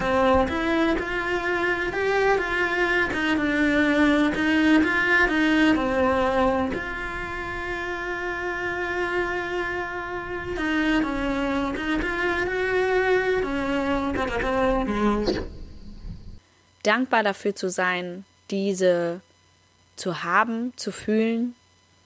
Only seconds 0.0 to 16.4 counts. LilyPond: \new Staff \with { instrumentName = "cello" } { \time 4/4 \tempo 4 = 125 c'4 e'4 f'2 | g'4 f'4. dis'8 d'4~ | d'4 dis'4 f'4 dis'4 | c'2 f'2~ |
f'1~ | f'2 dis'4 cis'4~ | cis'8 dis'8 f'4 fis'2 | cis'4. c'16 ais16 c'4 gis4 | }